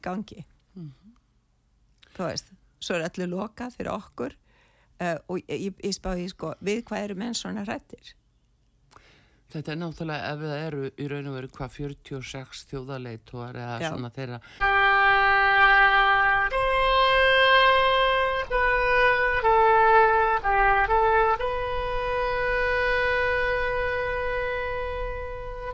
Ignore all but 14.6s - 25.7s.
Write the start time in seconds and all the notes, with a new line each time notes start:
14.60 G4
16.51 C5
18.50 B4
19.43 A4
20.42 G4
20.88 A4
21.39 B4